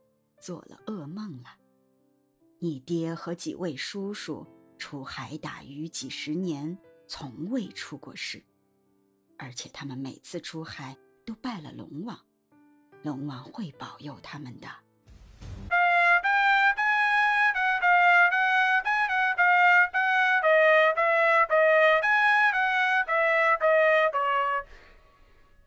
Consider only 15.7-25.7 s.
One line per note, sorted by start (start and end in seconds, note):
15.70 16.23 F5
16.23 16.75 G5
16.76 17.54 G#5
17.54 17.80 F#5
17.81 18.30 F5
18.30 18.83 F#5
18.84 19.08 G#5
19.08 19.35 F#5
19.37 19.89 F5
19.93 20.42 F#5
20.42 20.95 D#5
20.96 21.48 E5
21.49 22.02 D#5
22.02 22.53 G#5
22.53 23.05 F#5
23.07 23.59 E5
23.60 24.13 D#5
24.13 24.65 C#5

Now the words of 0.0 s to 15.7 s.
做了噩梦了。你爹和几位叔叔出海打鱼几十年，从未出过事，而且他们每次出海都拜了龙王，龙王会保佑他们的。